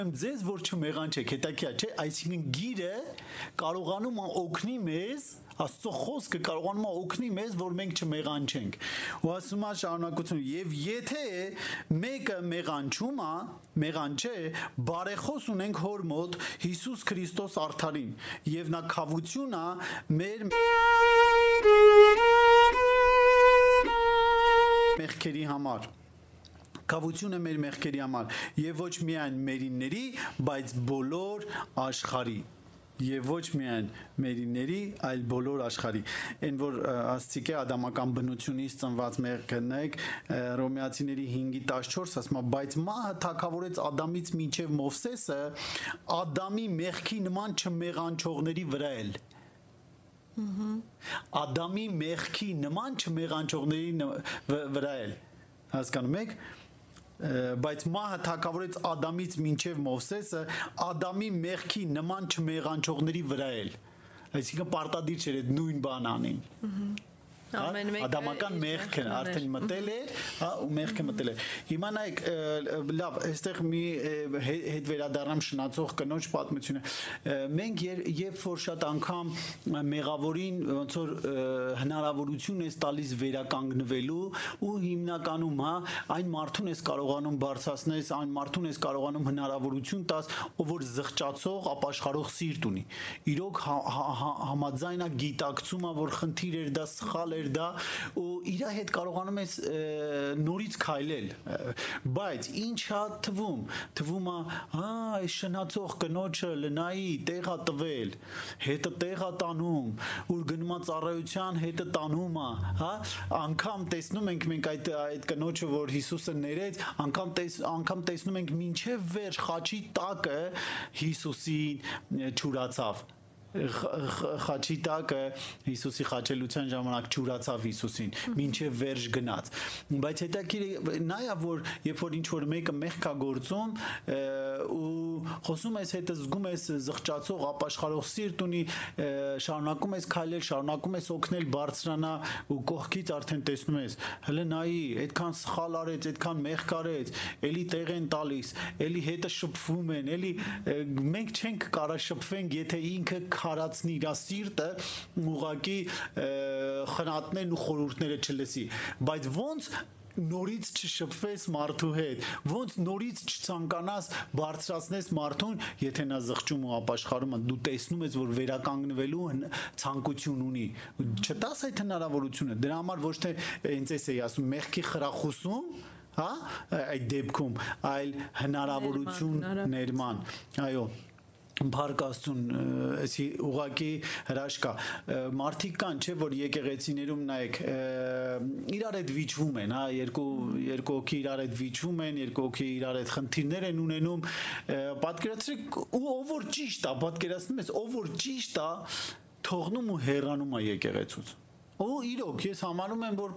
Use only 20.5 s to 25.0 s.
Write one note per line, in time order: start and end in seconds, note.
20.51 21.62 A#4
21.63 22.16 G#4
22.16 22.72 A#4
22.73 23.84 B4
23.85 24.96 A#4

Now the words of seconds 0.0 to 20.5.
եմ ձեզ որ չմեղանչեք հետաքիա չէ այսինքն գիրը կարողանում է օգնի մեզ Աստծո խոսքը կարողանում է օգնի մեզ, որ մենք չմեղանչենք։ Ու ասում է շարունակություն, եւ եթե մեկը մեղանչում է, մեղանչե, բարեխոս ունենք հոր մոտ Հիսուս Քրիստոս արդարին, եւ նա խավություն է մեր